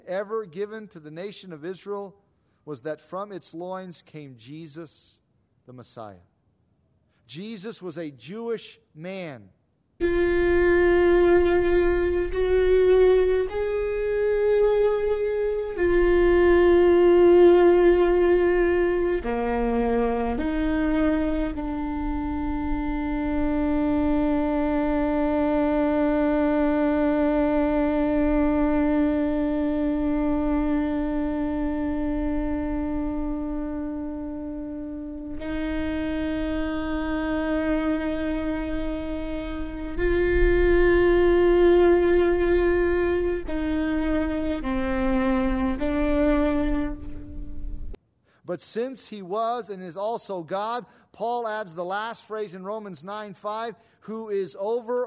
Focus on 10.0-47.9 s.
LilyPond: \new Staff \with { instrumentName = "viola" } { \time 4/4 \tempo 4 = 52 f'2 fis'4 gis'4~ | gis'4 f'2. | ais4 dis'4 d'2~ | d'1~ |
d'1~ | d'2 dis'2~ | dis'2 f'2~ | f'4 dis'4 c'4 d'4 | }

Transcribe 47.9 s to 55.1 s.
But since he was and is also God, Paul adds the last phrase in Romans 9 5, who is over